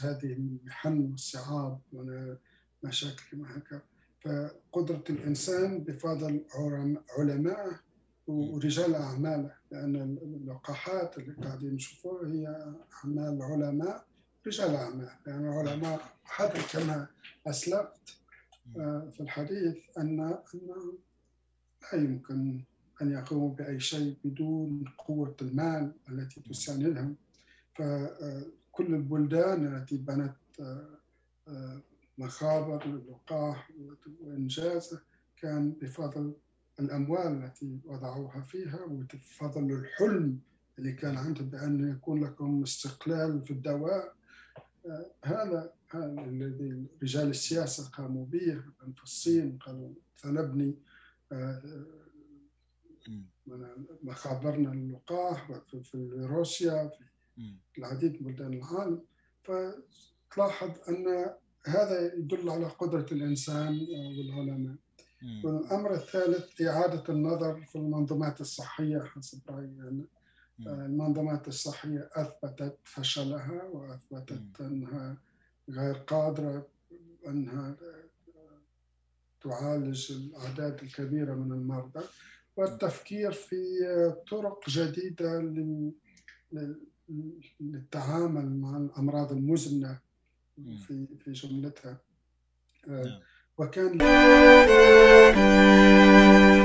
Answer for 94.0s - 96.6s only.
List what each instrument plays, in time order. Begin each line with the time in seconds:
94.00 cello B3, viola D4, violin B4 G5
94.64 cello A3, viola A4, violin C5 F#5
95.33 cello G3, viola D4, violin B4 G5